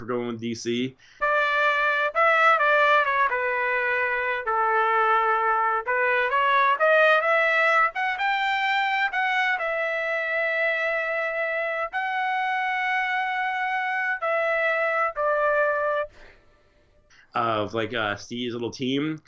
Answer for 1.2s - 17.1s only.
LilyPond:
\new Staff \with { instrumentName = "trumpet" } { \time 4/4 \tempo 4 = 129 d''2 e''4 d''4 | cis''8 b'2~ b'8 a'4~ | a'2 b'4 cis''4 | dis''4 e''4. fis''8 g''4~ |
g''4 fis''4 e''2~ | e''2. fis''4~ | fis''1 | e''2 d''2 | }